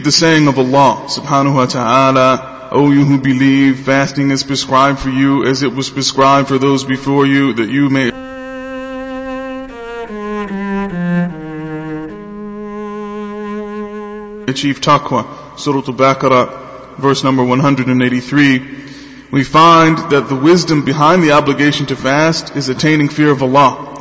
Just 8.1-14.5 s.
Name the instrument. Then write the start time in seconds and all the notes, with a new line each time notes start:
cello
8.10 C4
9.69 A#3
10.08 G#3
10.49 G3
10.90 F3
11.29 D#3
12.08 G#3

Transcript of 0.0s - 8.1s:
the saying of Allah subhanahu wa ta'ala, O you who believe, fasting is prescribed for you as it was prescribed for those before you that you may